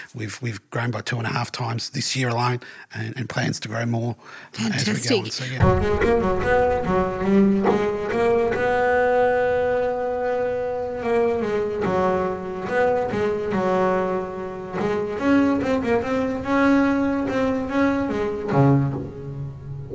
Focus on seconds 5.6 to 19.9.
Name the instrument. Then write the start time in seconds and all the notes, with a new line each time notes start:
double bass
5.60 F#3
5.80 G#3
6.03 A#3
6.20 F#3
6.43 B3
6.85 F#3
7.23 G3
7.69 G#3
8.11 A#3
8.54 B3
11.03 A#3
11.41 G#3
11.84 F#3
12.68 B3
13.11 G#3
13.52 F#3
14.79 G#3
15.19 C#4
15.61 C4
15.83 A#3
16.02 C4
16.44 C#4
17.28 C4
17.69 C#4
18.09 G#3
18.51 C#3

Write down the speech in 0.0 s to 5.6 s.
We've we've grown by two and a half times this year alone, and, and plans to grow more Fantastic. Uh, as we go on. So, yeah.